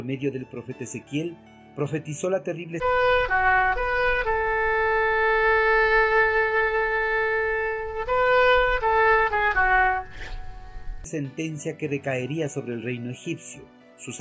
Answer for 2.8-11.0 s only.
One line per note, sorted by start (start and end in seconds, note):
2.80 3.28 B4
3.28 3.76 F#4
3.76 4.25 B4
4.25 8.06 A4
8.07 8.80 B4
8.81 9.30 A4
9.30 9.54 G#4
9.54 10.04 F#4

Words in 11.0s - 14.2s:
sentencia que recaería sobre el reino egipcio, sus